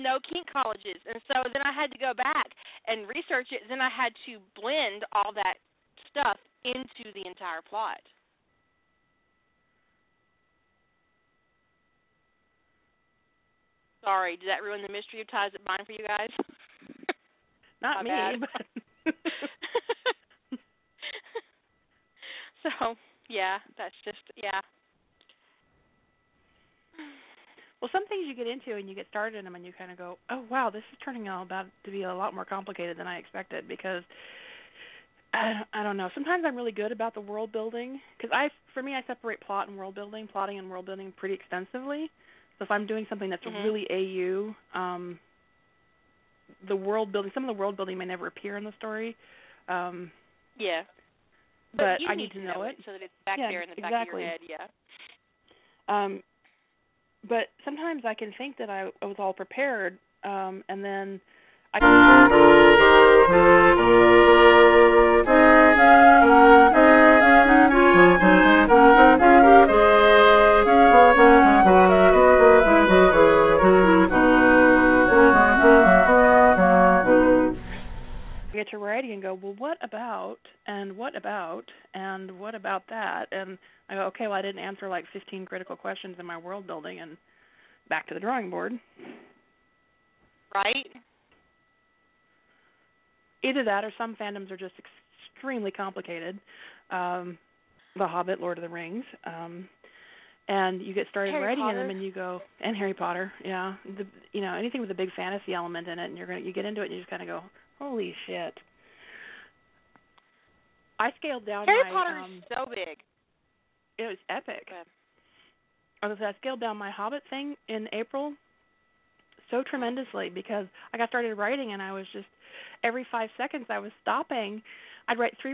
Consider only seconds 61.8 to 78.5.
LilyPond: <<
  \new Staff \with { instrumentName = "flute" } { \time 4/4 \tempo 4 = 122 ais'2 c''2 | d''2. dis''4 | f''4 fis''4 dis''4 f''8 fis''8 | gis''2 fis''4 f''4 |
dis''2 f''4 fis''4~ | fis''8 e''8 dis''4 e''8 dis''8 cis''4~ | cis''4 b'2 cis''4 | e''4 dis''4 cis''4 b'4 | }
  \new Staff \with { instrumentName = "oboe" } { \time 4/4 f'4 ais'2 a'4 | ais'2. gis'4~ | gis'4 ais'4 gis'2 | cis''4 c''4 ais'4 gis'8 ais'8 |
c''2 cis''2 | b'8 ais'8 b'2. | ais'4 fis'2.~ | fis'1 | }
  \new Staff \with { instrumentName = "clarinet" } { \time 4/4 d'4 f'4 g'4 f'4~ | f'2. dis'4 | cis'2 dis'4 cis'8 dis'8 | f'4 dis'4 cis'8 dis'8 f'8 g'8 |
gis'2. cis'4 | fis'2 e'8 fis'8 gis'4 | fis'8 e'8 dis'2 cis'8 b8 | cis'8 ais8 b4 ais4 dis'4 | }
  \new Staff \with { instrumentName = "bassoon" } { \time 4/4 ais,8 c8 d4 dis4 f4 | ais,4 ais2 c'4 | cis'4 ais4 c'4 cis'4~ | cis'8 f8 fis8 gis8 ais8 c'8 cis'4 |
gis2 cis'8 b8 ais8 gis8 | fis4 b8 ais8 gis8 fis8 e4 | fis4 b,2 ais8 gis8 | ais8 fis8 b4 fis4 b,4 | }
>>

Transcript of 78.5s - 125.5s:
get to writing and go, well, what about, and what about, and what about that? And I go, okay, well, I didn't answer like 15 critical questions in my world building, and back to the drawing board. Right? Either that, or some fandoms are just extremely complicated. Um, the Hobbit, Lord of the Rings. Um, and you get started Harry writing Potter. in them, and you go, and Harry Potter, yeah, the you know anything with a big fantasy element in it, and you're gonna you get into it, and you just kind of go, holy shit. I scaled down Harry my Potter um, is so big. it was epic. Okay. I was I scaled down my Hobbit thing in April so tremendously because I got started writing and I was just every five seconds I was stopping. I'd write three